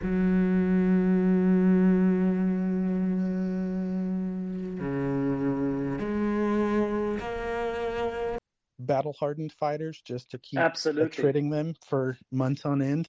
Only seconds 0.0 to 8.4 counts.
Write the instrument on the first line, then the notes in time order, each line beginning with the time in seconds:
cello
0.02 F#3
4.79 C#3
5.98 G#3
7.19 A#3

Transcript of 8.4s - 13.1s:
battle hardened fighters just to keep absolutely treating them for months on end?